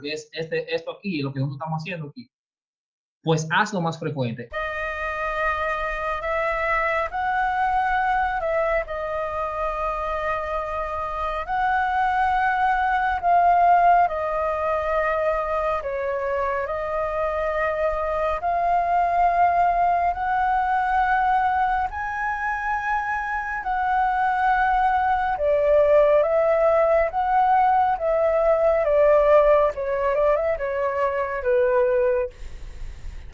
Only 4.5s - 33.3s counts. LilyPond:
\new Staff \with { instrumentName = "flute" } { \time 4/4 \tempo 4 = 69 dis''2 e''4 fis''4~ | fis''8 e''8 dis''2. | fis''2 f''4 dis''4~ | dis''4 cis''4 dis''2 |
f''2 fis''2 | gis''2 fis''2 | d''4 e''4 fis''4 e''4 | d''4 cis''8 d''16 e''16 cis''4 b'4 | }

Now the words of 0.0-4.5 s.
que es este, esto aquí, lo que nosotros estamos haciendo aquí. Pues hazlo más frecuente.